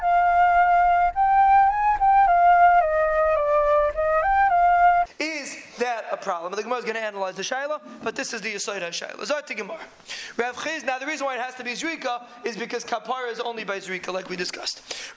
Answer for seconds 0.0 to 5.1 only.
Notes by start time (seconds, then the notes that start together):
0.00 F5
1.14 G5
1.69 G#5
1.99 G5
2.27 F5
2.81 D#5
3.35 D5
3.94 D#5
4.22 G5
4.49 F5